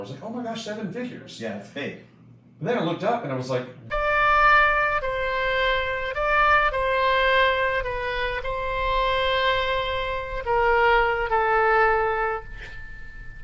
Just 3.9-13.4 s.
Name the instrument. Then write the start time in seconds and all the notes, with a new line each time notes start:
oboe
3.90 D5
5.01 C5
6.14 D5
6.72 C5
7.83 B4
8.43 C5
10.45 A#4
11.29 A4